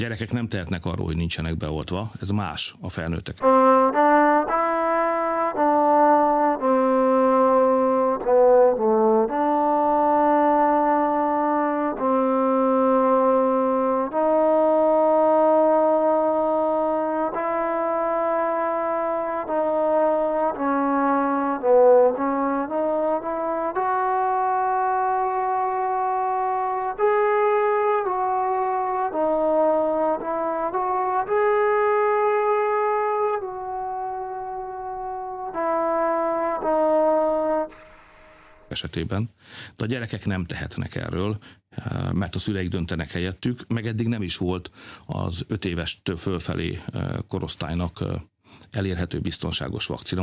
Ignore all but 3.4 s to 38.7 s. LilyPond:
\new Staff \with { instrumentName = "trombone" } { \time 4/4 \tempo 4 = 56 c'8 d'8 e'4 d'4 c'4~ | c'8 b8 a8 d'2~ d'8 | c'2 dis'2~ | dis'4 e'2 dis'4 |
cis'4 b8 cis'8 dis'8 e'8 fis'4~ | fis'2 gis'4 fis'4 | dis'4 e'8 fis'8 gis'2 | fis'2 e'4 dis'4 | }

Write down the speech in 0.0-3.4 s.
gyerekek nem tehetnek arról, hogy nincsenek beoltva, ez más a felnőttek